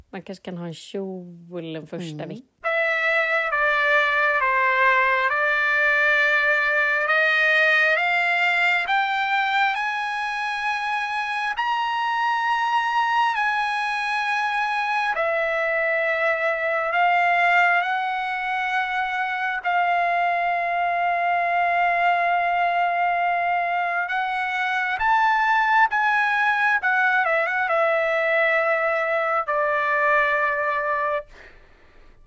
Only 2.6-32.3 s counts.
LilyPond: \new Staff \with { instrumentName = "trumpet" } { \time 4/4 \tempo 4 = 67 e''4 d''4 c''4 d''4~ | d''4 dis''4 f''4 g''4 | gis''2 ais''2 | gis''2 e''2 |
f''4 fis''2 f''4~ | f''1 | fis''4 a''4 gis''4 fis''8 e''16 fis''16 | e''2 d''2 | }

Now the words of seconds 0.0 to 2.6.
Man kanske kan ha en kjol de första Mm.